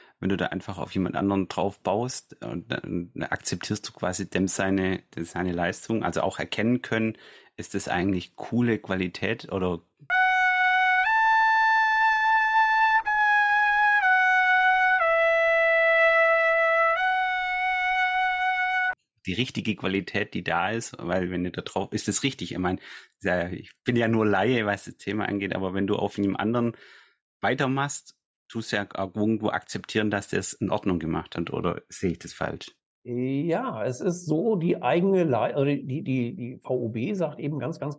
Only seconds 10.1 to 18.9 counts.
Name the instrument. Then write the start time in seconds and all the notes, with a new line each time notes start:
trumpet
10.10 F#5
11.04 A5
13.05 G#5
14.01 F#5
14.99 E5
16.96 F#5